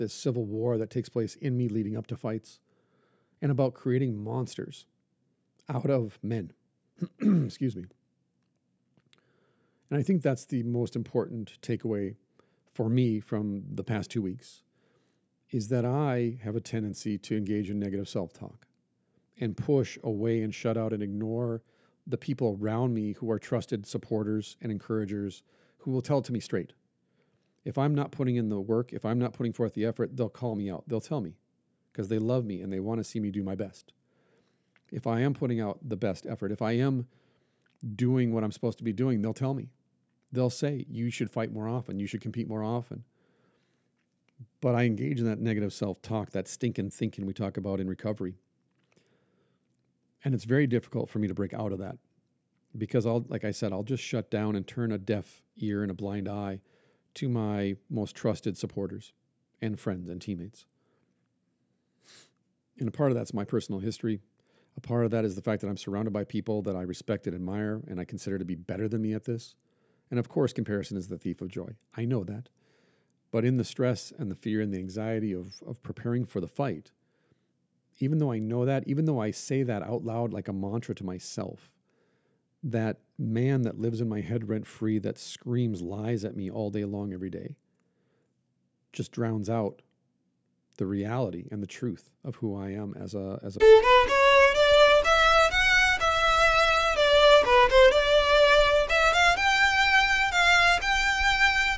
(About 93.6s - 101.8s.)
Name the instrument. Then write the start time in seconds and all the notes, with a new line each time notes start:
violin
93.60 A4
93.82 B4
94.08 C#5
94.54 D5
95.04 E5
95.50 F#5
96.00 E5
96.96 D5
97.45 B4
97.70 C5
97.91 D5
98.89 E5
99.13 F5
99.36 G5
100.31 F5
100.81 G5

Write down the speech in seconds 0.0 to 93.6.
this civil war that takes place in me leading up to fights, and about creating monsters out of men. Excuse me. And I think that's the most important takeaway for me from the past two weeks is that I have a tendency to engage in negative self talk and push away and shut out and ignore the people around me who are trusted supporters and encouragers who will tell it to me straight. If I'm not putting in the work, if I'm not putting forth the effort, they'll call me out. They'll tell me because they love me and they want to see me do my best. If I am putting out the best effort, if I am doing what I'm supposed to be doing, they'll tell me. They'll say, you should fight more often, you should compete more often. But I engage in that negative self talk, that stinking thinking we talk about in recovery. And it's very difficult for me to break out of that because I'll, like I said, I'll just shut down and turn a deaf ear and a blind eye to my most trusted supporters and friends and teammates. And a part of that's my personal history. A part of that is the fact that I'm surrounded by people that I respect and admire and I consider to be better than me at this. And of course, comparison is the thief of joy. I know that. But in the stress and the fear and the anxiety of, of preparing for the fight, even though I know that, even though I say that out loud like a mantra to myself, that man that lives in my head rent free, that screams lies at me all day long, every day, just drowns out the reality and the truth of who I am as a, as a